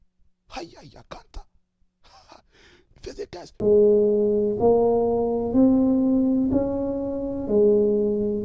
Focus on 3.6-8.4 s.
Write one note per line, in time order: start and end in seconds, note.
3.60 4.57 G#3
4.59 5.53 A#3
5.53 6.49 C4
6.51 7.48 C#4
7.48 8.44 G#3